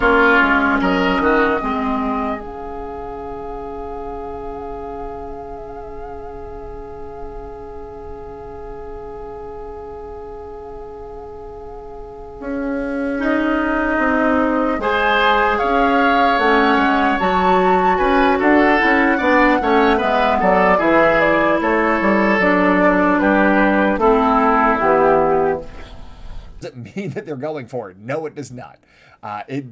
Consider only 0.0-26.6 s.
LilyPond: <<
  \new Staff \with { instrumentName = "flute" } { \time 4/4 \tempo 4 = 75 cis''4 dis''2 f''4~ | f''1~ | f''1~ | f''1~ |
f''8 dis''2 gis''4 f''8~ | f''8 fis''4 a''4 gis''8 fis''4~ | fis''4 e''8 d''8 e''8 d''8 cis''4 | d''4 b'4 a'4 g'4 | }
  \new Staff \with { instrumentName = "oboe" } { \time 4/4 f'4 ais'8 fis'8 gis'2~ | gis'1~ | gis'1~ | gis'1~ |
gis'2~ gis'8 c''4 cis''8~ | cis''2~ cis''8 b'8 a'4 | d''8 cis''8 b'8 a'8 gis'4 a'4~ | a'4 g'4 e'2 | }
  \new Staff \with { instrumentName = "clarinet" } { \time 4/4 cis'2 c'4 cis'4~ | cis'1~ | cis'1~ | cis'1~ |
cis'8 dis'2 gis'4.~ | gis'8 cis'4 fis'2 e'8 | d'8 cis'8 b4 e'2 | d'2 c'4 b4 | }
  \new Staff \with { instrumentName = "bassoon" } { \time 4/4 ais8 gis8 fis8 dis8 gis4 cis4~ | cis1~ | cis1~ | cis2.~ cis8 cis'8~ |
cis'4. c'4 gis4 cis'8~ | cis'8 a8 gis8 fis4 cis'8 d'8 cis'8 | b8 a8 gis8 fis8 e4 a8 g8 | fis4 g4 a4 e4 | }
>>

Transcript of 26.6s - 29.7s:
it mean that they're going for it? No, it does not. Uh, it